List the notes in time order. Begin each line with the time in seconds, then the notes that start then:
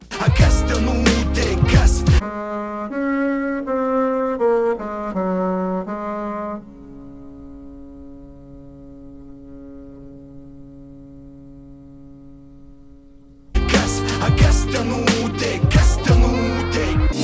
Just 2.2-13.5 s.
2.20 G#3
2.90 C#4
3.66 C4
4.38 A#3
4.78 G#3
5.13 F#3
5.86 G#3
6.58 C#3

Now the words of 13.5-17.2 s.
kas, a kas te notiek? Kas te notiek?